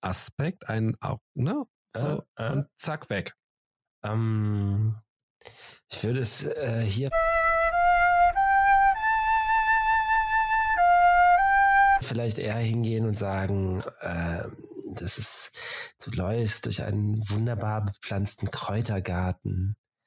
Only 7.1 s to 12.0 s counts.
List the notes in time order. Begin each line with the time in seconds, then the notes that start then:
7.11 E5
7.71 F5
8.34 G5
8.94 A5
10.76 F5
11.37 G5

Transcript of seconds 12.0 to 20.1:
vielleicht eher hingehen und sagen, äh, das ist, du läufst durch einen wunderbar bepflanzten Kräutergarten.